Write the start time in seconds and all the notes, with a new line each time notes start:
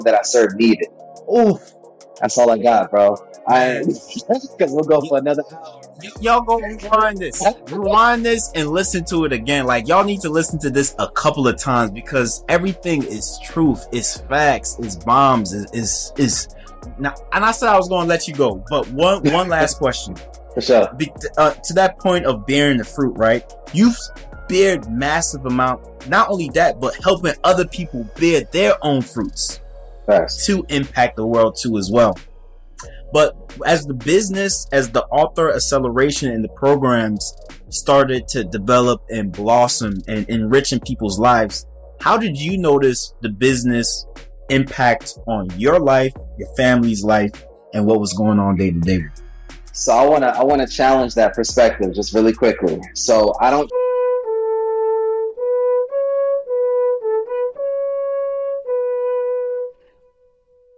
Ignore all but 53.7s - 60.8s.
53.70 B4
54.24 A4
55.36 B4
55.88 C#5
56.46 B4
57.01 A4
57.26 B4
57.55 C#5
58.65 B4